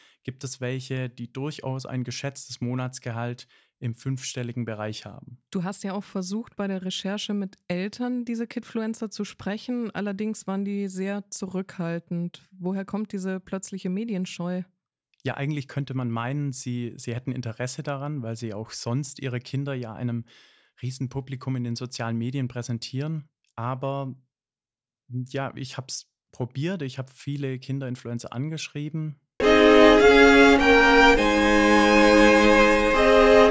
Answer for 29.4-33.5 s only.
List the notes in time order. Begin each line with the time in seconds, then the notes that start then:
29.40 C4 D#4 G#4 D#5
29.99 C#4 F5
30.58 A#3 A#4 G5
31.15 G#3 D#4 C5 G#5
32.93 C4 G#4 D#5